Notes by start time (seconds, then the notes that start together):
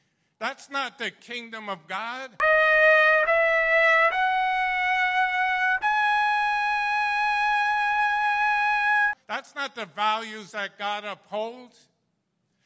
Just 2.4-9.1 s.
2.40 D#5
3.26 E5
4.11 F#5
5.81 G#5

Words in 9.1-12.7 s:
That's not the values that God upholds.